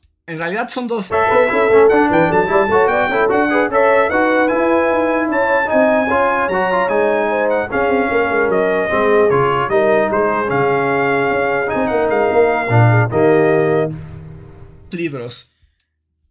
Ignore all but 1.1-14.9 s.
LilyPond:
<<
  \new Staff \with { instrumentName = "trumpet" } { \time 4/4 \tempo 4 = 150 e''2 fis''8 g''8 a''4~ | a''8 g''4 fis''4 e''4 fis''8~ | fis''8 gis''2 a''4 gis''8~ | gis''4. ais''4 gis''4. |
fis''8 f''2 dis''4.~ | dis''8 cis''4 dis''4 c''4 f''8~ | f''2~ f''8 gis''8 fis''8 f''8~ | f''2 dis''2 | }
  \new Staff \with { instrumentName = "horn" } { \time 4/4 cis''8 b'8 a'4. b'8 a'8 d''8 | cis''8 d''8 a'4 b'8 cis''4 b'8~ | b'2~ b'8 cis''4 dis''8~ | dis''8 cis''2. c''8~ |
c''8 gis'4 ais'2 gis'8~ | gis'4. ais'4 gis'4.~ | gis'2. ais'4~ | ais'4. gis'8 g'2 | }
  \new Staff \with { instrumentName = "trombone" } { \time 4/4 a'4 e'8 cis'8 d'4. e'8 | fis'4 e'8 fis'8 gis'8 a'4 fis'8~ | fis'8 e'2. dis'8~ | dis'8 f'4 fis'8 f'8 dis'4.~ |
dis'8 cis'2. c'8~ | c'8 f'4 dis'2 cis'8~ | cis'2~ cis'8 dis'4.~ | dis'4 d'4 ais2 | }
  \new Staff \with { instrumentName = "tuba" } { \time 4/4 a8 b8 cis'8 a8 d'8 e8 fis8 g8 | a8 b8 cis'8 d'4 cis'4 dis'8~ | dis'8 e'4 dis'4 cis'4 c'8~ | c'8 cis'4 fis4 gis4.~ |
gis8 cis'8 c'8 ais8 gis8 fis4 gis8~ | gis8 cis4 g4 gis4 cis8~ | cis4. cis'4 c'8 ais8 gis8 | ais4 ais,4 dis2 | }
>>